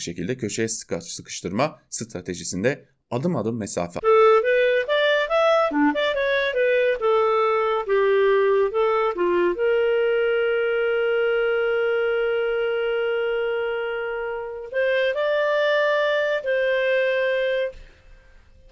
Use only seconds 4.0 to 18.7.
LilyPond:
\new Staff \with { instrumentName = "clarinet" } { \time 4/4 \tempo 4 = 140 a'4 b'4 d''4 e''4 | d'8 d''8 cis''4 b'4 a'4~ | a'4 g'2 a'4 | f'4 ais'2.~ |
ais'1~ | ais'1~ | ais'4 c''4 d''2~ | d''4 c''2. | }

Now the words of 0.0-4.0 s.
şekilde köşeye sıkıştırma stratejisinde adım adım mesafe